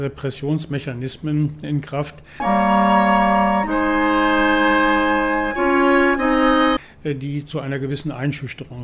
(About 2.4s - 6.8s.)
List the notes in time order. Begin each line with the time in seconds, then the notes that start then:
2.40 G3 A#3 C#5 A#5
3.63 G#3 D#4 C5 G#5
5.54 C#4 F4 C#5
6.17 C4 D#4 D#5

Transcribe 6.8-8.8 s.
äh, die zu einer gewissen Einschüchterung